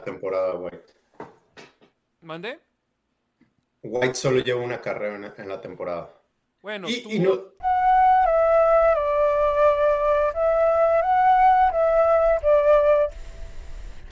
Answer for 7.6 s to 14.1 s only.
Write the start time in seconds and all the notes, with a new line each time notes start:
7.60 F#5
8.26 E5
8.94 D5
10.33 E5
11.01 F#5
11.71 E5
12.42 D5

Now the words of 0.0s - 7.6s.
temporada, White. ¿Mande? White solo lleva un acarreo en, la temporada. Bueno, tuvo